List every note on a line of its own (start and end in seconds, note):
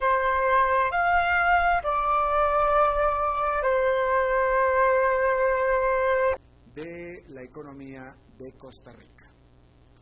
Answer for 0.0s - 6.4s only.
0.00 0.91 C5
0.91 1.82 F5
1.83 3.62 D5
3.62 6.35 C5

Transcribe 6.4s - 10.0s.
de la economía de Costa Rica.